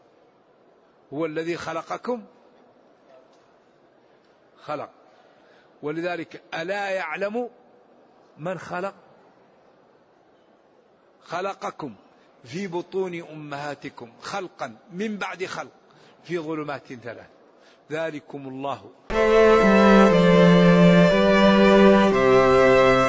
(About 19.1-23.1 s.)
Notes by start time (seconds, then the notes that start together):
19.10 A3 A4 C5 E5
19.62 G3
20.10 F3 D5
21.10 G3 G4 B4
22.11 C3 C5 E5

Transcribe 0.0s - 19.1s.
هو الذي خلقكم. خلق. ولذلك ألا يعلم من خلق؟ خلقكم. في بطون أمهاتكم خلقا من بعد خلق في ظلمات ثلاث. ذلكم الله